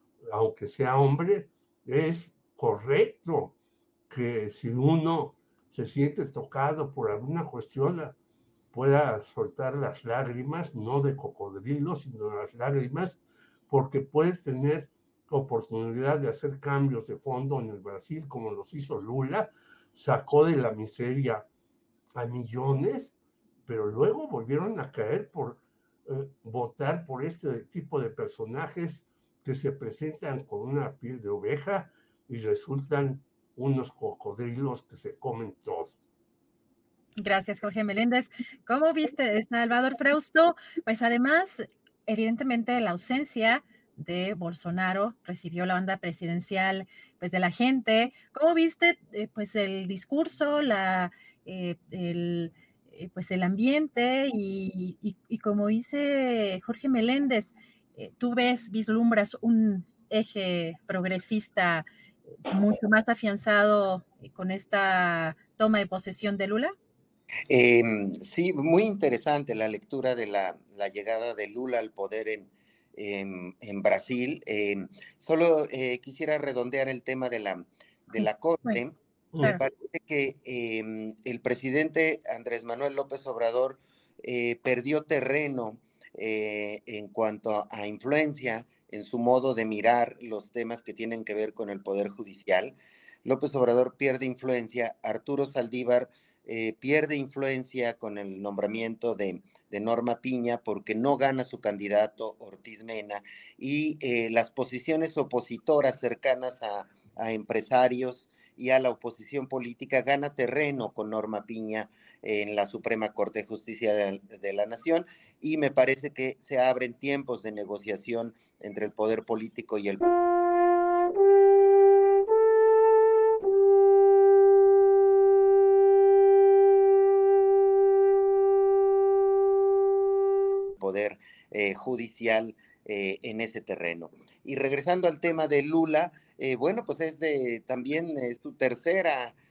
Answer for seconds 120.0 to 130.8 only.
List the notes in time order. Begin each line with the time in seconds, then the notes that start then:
120.01 F4
121.14 G4
122.27 A4
123.42 G4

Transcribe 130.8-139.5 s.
poder eh, judicial en ese terreno. Y regresando al tema de Lula, eh, bueno, pues es de, también su tercera